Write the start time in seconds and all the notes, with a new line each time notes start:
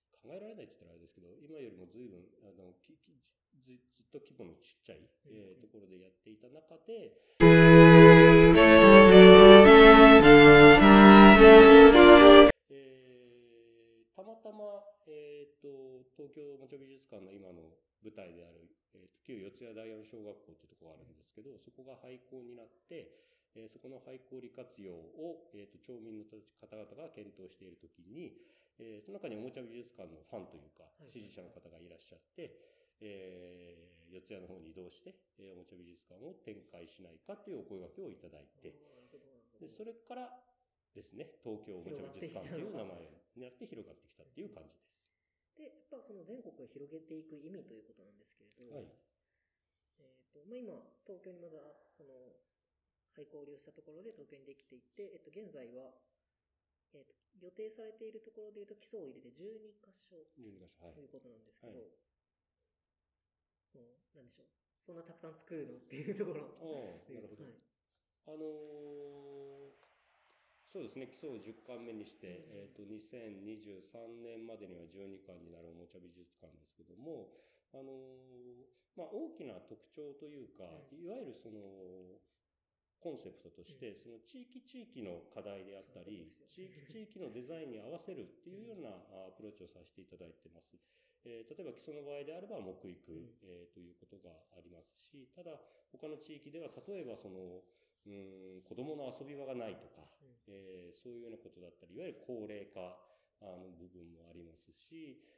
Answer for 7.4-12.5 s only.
7.40 E3 E4 G#4 B4
8.53 A3 A4 C#5
8.82 G3
9.06 F#3 F#4 D5
9.37 G3
9.64 A3 C#4 E5
10.19 D3 D4 F5
10.79 G3 A#4 E5
11.35 A3 C#4 A4
11.64 A#3
11.92 D4 F4 D5
12.19 G4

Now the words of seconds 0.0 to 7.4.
考えられないって言ったらあれですけど、今よりも随分、あの、ききずずっと規模のちっちゃい、えーうんところでやっていた中で、